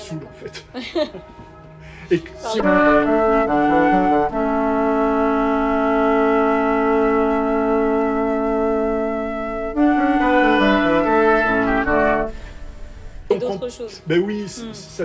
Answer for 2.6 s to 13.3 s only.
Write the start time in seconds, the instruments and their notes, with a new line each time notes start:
2.60 bassoon F#3, clarinet D4, oboe F#4, flute D5
2.84 bassoon D3
3.04 bassoon A3, oboe A4, flute E5
3.23 clarinet C#4
3.45 bassoon D3, clarinet D4, flute F#5
3.68 bassoon E3
3.91 bassoon F#3
4.09 bassoon D3
4.30 bassoon A3, clarinet C#4, flute E5
9.73 bassoon D4, clarinet D4, flute F#5
9.97 bassoon C#4
10.19 bassoon B3, oboe B4
10.41 bassoon A3
10.58 bassoon G3, flute E5
10.83 bassoon E3
11.04 bassoon A3, oboe A4
11.43 bassoon A2, clarinet C#4
11.66 oboe G4
11.83 bassoon D3, clarinet A3, oboe F#4, flute D5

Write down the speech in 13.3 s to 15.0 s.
on prend... choses. Ben oui, ça